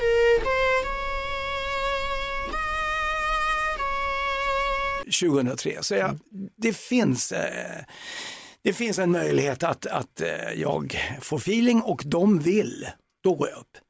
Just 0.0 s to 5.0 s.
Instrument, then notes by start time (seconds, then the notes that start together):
viola
0.00 A#4
0.44 C5
0.83 C#5
2.52 D#5
3.77 C#5